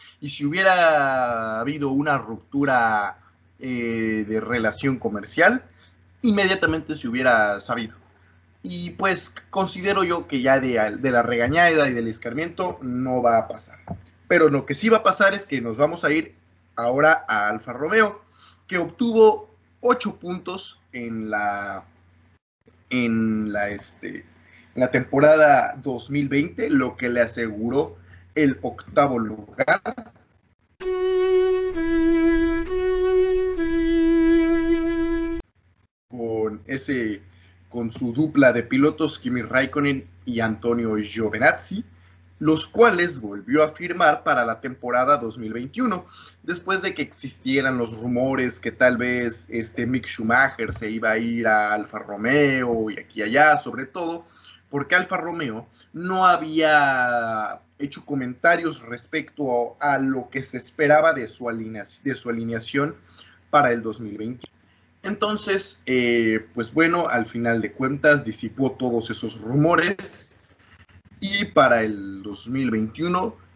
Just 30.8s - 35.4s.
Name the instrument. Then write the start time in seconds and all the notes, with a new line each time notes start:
viola
30.81 F#4
31.74 E4
32.66 F#4
33.56 E4